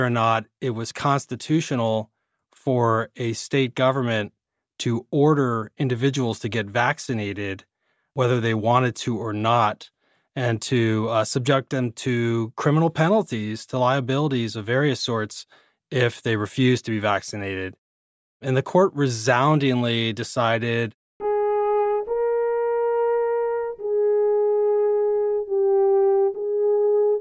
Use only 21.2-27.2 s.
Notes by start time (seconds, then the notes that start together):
21.20 G#4
22.06 A#4
23.78 G#4
25.47 G4
26.34 G#4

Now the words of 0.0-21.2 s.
or not it was constitutional for a state government to order individuals to get vaccinated, whether they wanted to or not, and to uh, subject them to criminal penalties, to liabilities of various sorts if they refuse to be vaccinated. And the court resoundingly decided